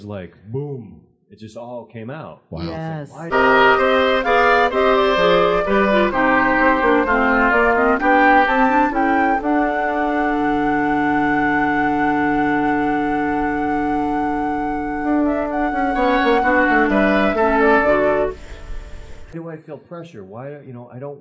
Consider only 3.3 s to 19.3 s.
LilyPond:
<<
  \new Staff \with { instrumentName = "flute" } { \time 4/4 \tempo 4 = 128 dis''2 f''4 dis''8 d''8~ | d''2 c''2~ | c''4 d''8 dis''8 g''4 a''4 | g''4 fis''2.~ |
fis''1~ | fis''1~ | fis''4. e''8 fis''2~ | fis''4 e''4. d''4. | }
  \new Staff \with { instrumentName = "oboe" } { \time 4/4 ais'4 c''4 d''4 c''4~ | c''4 b'4 g'2 | f'2 g'2 | a'1~ |
a'1~ | a'1~ | a'2. cis''4 | fis'4 b'4 a'2 | }
  \new Staff \with { instrumentName = "clarinet" } { \time 4/4 g'2 gis'4 g'4 | gis'4 g'8 f'8 dis'4. d'8 | c'4 ais8 c'8 d'4 c'8 d'8 | e'4 d'2.~ |
d'1~ | d'1~ | d'2. cis'4 | d'2 cis'4 fis'4 | }
  \new Staff \with { instrumentName = "bassoon" } { \time 4/4 c4 c'4 b4 c'4 | f4 g4 c4 c'8 ais8 | a4 ais4 b4 c'4 | cis'4 d'2 d4~ |
d1~ | d1~ | d4 d'4. cis'8 b8 ais8 | b8 a8 g4 a4 d4 | }
>>